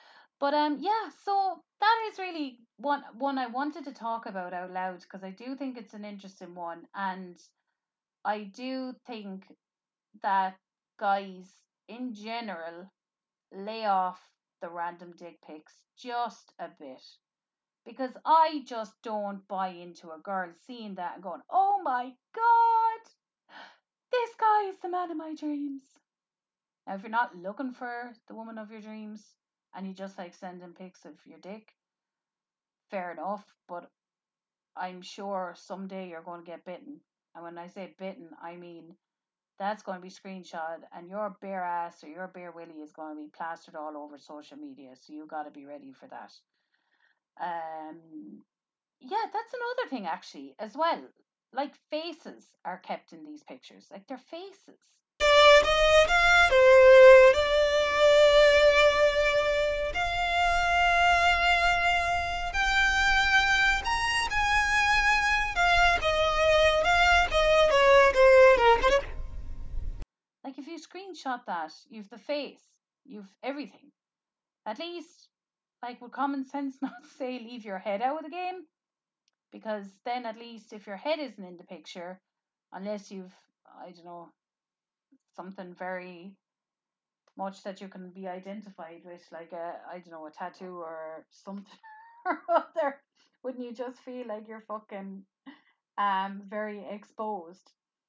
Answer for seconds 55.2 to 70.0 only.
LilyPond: \new Staff \with { instrumentName = "violin" } { \time 4/4 \tempo 4 = 139 d''4 dis''4 f''4 c''4~ | c''4 d''2.~ | d''2. f''4~ | f''1~ |
f''4 g''2. | ais''4 gis''2. | f''4 dis''2 f''4 | dis''4 cis''4 c''4 ais'8 c''16 cis''16 | }